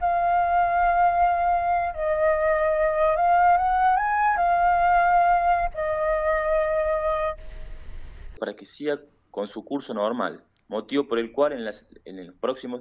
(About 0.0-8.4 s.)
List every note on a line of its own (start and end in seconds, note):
0.00 1.94 F5
1.94 3.16 D#5
3.16 3.57 F5
3.57 3.96 F#5
3.96 4.37 G#5
4.37 5.69 F5
5.74 7.37 D#5